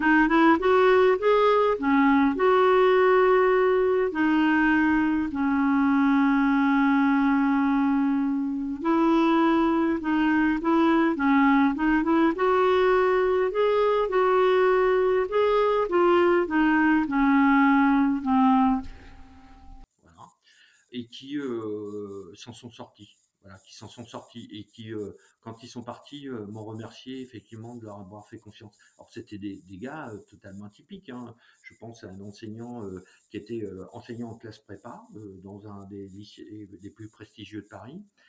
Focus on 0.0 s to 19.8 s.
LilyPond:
\new Staff \with { instrumentName = "clarinet" } { \time 4/4 \tempo 4 = 102 dis'8 e'8 fis'4 gis'4 cis'4 | fis'2. dis'4~ | dis'4 cis'2.~ | cis'2. e'4~ |
e'4 dis'4 e'4 cis'4 | dis'8 e'8 fis'2 gis'4 | fis'2 gis'4 f'4 | dis'4 cis'2 c'4 | }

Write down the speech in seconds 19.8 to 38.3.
voilà et qui s'en sont sortis voilà, qui s'en sont sortis et qui, euh, quand ils sont partis, euh, m'ont remercié effectivement de leur avoir fait confiance. Alors c'était des, des gars euh, totalement atypiques. Hein. Je pense à un enseignant qui était enseignant en classe prépa dans un des lycées les plus prestigieux de Paris